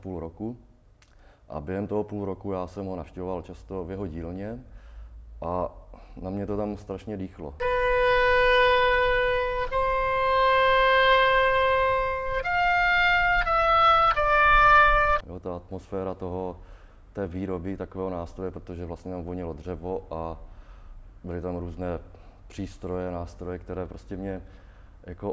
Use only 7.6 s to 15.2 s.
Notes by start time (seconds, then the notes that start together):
7.60 B4
9.71 C5
12.43 F5
13.45 E5
14.15 D5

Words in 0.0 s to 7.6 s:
půl roku. A během toho půl roku já jsem ho navštěvoval často v jeho dílně a na mě to tam strašně dýchlo.